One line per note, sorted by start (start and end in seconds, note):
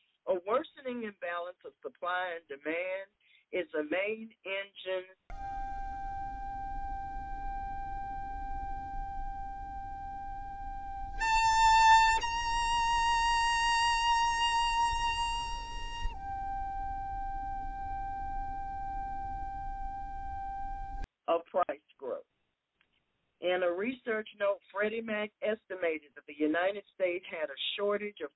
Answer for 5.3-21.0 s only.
5.30 11.20 G5
11.20 12.19 A5
12.21 16.12 A#5
16.12 21.04 G5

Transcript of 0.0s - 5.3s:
A worsening imbalance of supply and demand is a main engine